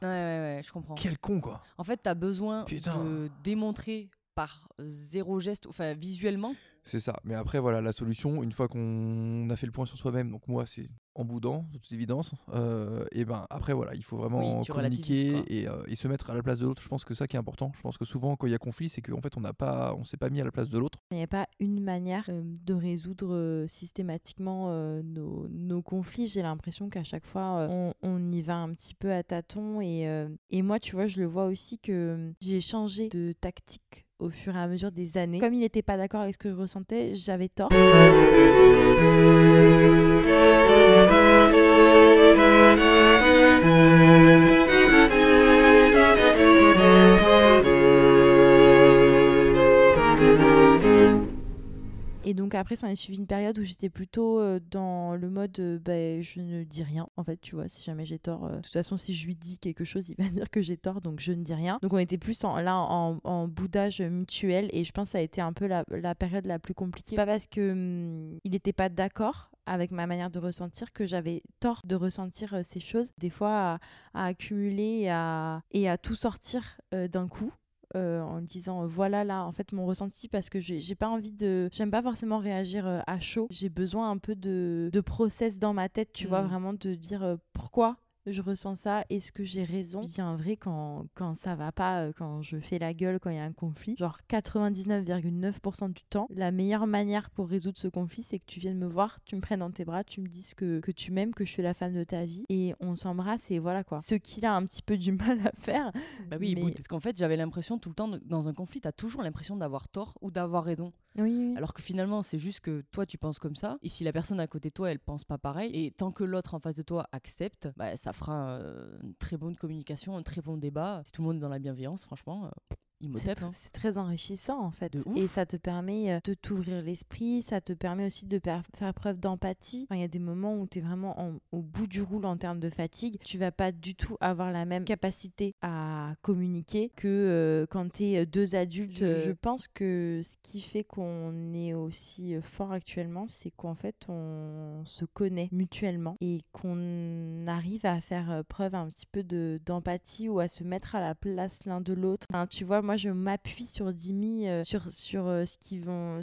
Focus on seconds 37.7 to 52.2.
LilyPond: <<
  \new Staff \with { instrumentName = "violin" } { \time 4/4 \tempo 4 = 142 cis''4 b'2.~ | b'2 cis''4 d''4 | e''4 cis''4. d''8 e''4 | fis''2 gis''2~ |
gis''8 fis''4 gis''2 e''8 | dis''8 cis''4 dis''2 cis''8~ | cis''1 | c''4 ais'8 gis'8 ais'4 gis'4 | }
  \new Staff \with { instrumentName = "violin" } { \time 4/4 a'2. gis'4~ | gis'2 a'2 | b'4 a'2 b'4 | cis''4 b'2.~ |
b'4 a'8 gis'2~ gis'8~ | gis'8 cis''2 c''4 gis'8~ | gis'1~ | gis'2 g'4 dis'4 | }
  \new Staff \with { instrumentName = "viola" } { \time 4/4 fis'4. e'8 fis'8 dis'8 e'4~ | e'2. fis'4 | e'1~ | e'4 dis'4 e'2~ |
e'8 fis'8 e'8 dis'2 cis'8 | dis'8 e'4 a'4 gis'8 fis'8 f'8~ | f'1~ | f'4 ais8 c'8 cis'4 c'4 | }
  \new Staff \with { instrumentName = "cello" } { \time 4/4 fis8 e8 dis8 cis8 b,4 e4~ | e2 a4 gis8 fis8 | gis4 a2 gis4 | a4 b4 e2 |
e'8 dis'8 cis'8 c'2 cis'8 | b8 a8 gis8 fis4 gis4 cis8~ | cis1~ | cis4 dis2 gis,4 | }
>>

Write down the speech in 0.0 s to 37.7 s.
Ouais, ouais, ouais, je comprends. Quel con, quoi. En fait, t'as besoin Putain. de démontrer par zéro geste, enfin visuellement, C'est ça. Mais après, voilà, la solution, une fois qu'on a fait le point sur soi-même, donc moi, c'est en boudant, de toute évidence, euh, et ben après, voilà, il faut vraiment Oui, communiquer et, euh, et se mettre à la place de l'autre. Je pense que ça qui est important. Je pense que souvent, quand il y a conflit, c'est qu'en fait, on n'a pas, on s'est pas mis à la place de l'autre. Il n'y a pas une manière euh, de résoudre euh, systématiquement euh, nos, nos conflits. J'ai l'impression qu'à chaque fois, euh, on, on y va un petit peu à tâtons. Et, euh, et moi, tu vois, je le vois aussi que j'ai changé de tactique au fur et à mesure des années. Comme il n'était pas d'accord avec ce que je ressentais, j'avais tort.